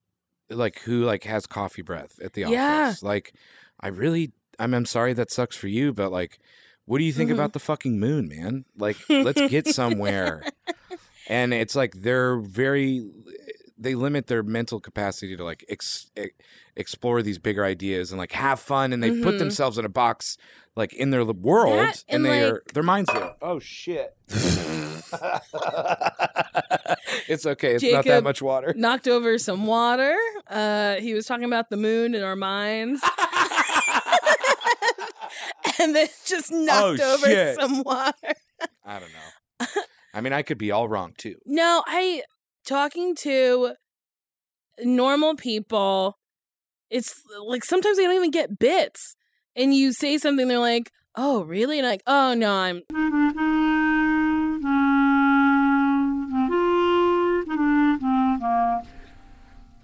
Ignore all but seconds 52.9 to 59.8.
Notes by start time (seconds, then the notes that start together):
52.90 D#4
53.09 D4
53.34 D#4
54.59 C#4
56.28 C4
56.48 F4
57.46 D#4
57.55 D4
57.98 C4
58.38 A#3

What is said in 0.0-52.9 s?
like who like has coffee breath at the office. Yeah. Like, I really, I'm, I'm sorry that sucks for you, but like, what do you think Mhm. about the fucking moon, man? Like, let's get somewhere. And it's like they're very, they limit their mental capacity to like ex, explore these bigger ideas and like have fun, and they put Mhm. themselves in a box like in their world, That and, and, they are their minds there. Oh shit! it's okay. It's not that much water. Knocked over some water. Uh, he was talking about the moon in our minds. and then just knocked Oh, over shit. some water. I don't know. I mean, I could be all wrong too. No, I talking to normal people. It's like sometimes they don't even get bits, and you say something, they're like, "Oh, really?" And like, "Oh no, I'm.